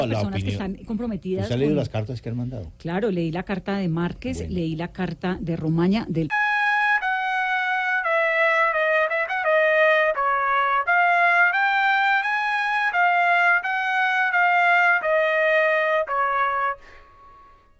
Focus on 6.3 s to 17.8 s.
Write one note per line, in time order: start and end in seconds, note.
6.30 7.00 G#5
7.01 8.04 F#5
8.04 8.73 E5
8.73 9.07 D#5
9.09 9.27 E5
9.28 9.44 F#5
9.44 10.14 D#5
10.15 10.85 C#5
10.86 11.53 F5
11.53 12.22 G5
12.22 12.92 G#5
12.92 13.62 F5
13.63 14.31 F#5
14.31 15.01 F5
15.01 16.06 D#5
16.07 16.77 C#5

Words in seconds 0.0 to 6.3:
las la personas que están comprometidas? ¿Usted ha leído con- las cartas que han mandado? Claro, leí la carta de Márquez, Bueno. leí la carta de Romaña, del